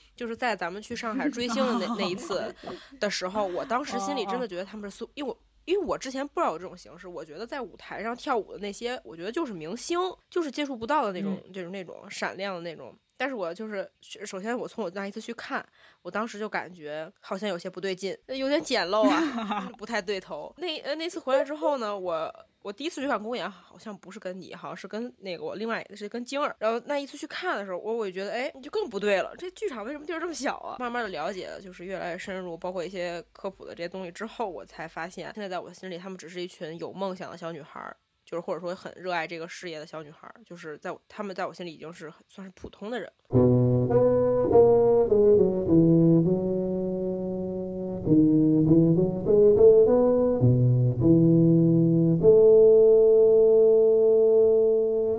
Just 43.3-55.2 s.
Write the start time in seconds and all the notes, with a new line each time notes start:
43.32 B2
43.89 B3
44.51 A#3
45.08 G#3
45.37 F#3
45.67 E3
46.24 F#3
48.06 D#3
48.66 E3
48.95 F#3
49.26 G#3
49.56 A3
49.86 B3
50.40 B2
51.00 E3
52.21 A3